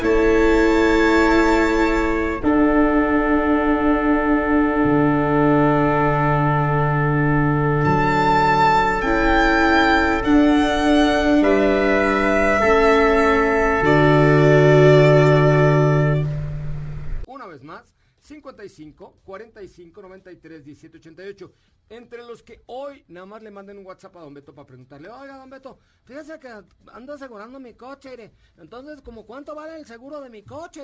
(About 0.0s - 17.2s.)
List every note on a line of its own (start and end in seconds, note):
0.00 2.41 A3
0.00 2.40 E4
0.00 2.43 C#5
0.00 2.41 A5
2.41 4.83 D4
2.41 9.03 D4
2.41 11.42 A4
2.41 7.81 F#5
4.84 7.84 D3
7.84 9.02 F#3
7.84 9.01 A5
9.01 10.22 C#4
9.01 10.22 E4
9.01 10.21 G5
10.22 12.62 D4
10.22 11.41 D4
10.22 11.43 F#5
11.41 12.61 G3
11.41 12.60 B4
11.41 13.83 E5
12.60 13.80 A3
12.60 13.82 C#4
12.60 16.20 A4
13.80 16.21 D3
13.80 16.22 F#4
13.80 16.25 D5